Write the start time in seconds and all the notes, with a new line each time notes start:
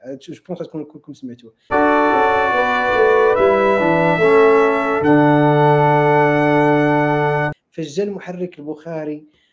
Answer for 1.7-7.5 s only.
1.70 D4 F#4 A4 D5
2.12 C#4
2.52 B3 B4
2.94 A3
3.35 G3 E4 E5
3.78 E3 D4
4.17 A3 C#4 A4
5.01 D3 D4 F#5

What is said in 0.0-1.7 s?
je pense تكون كلكم سمعتوه.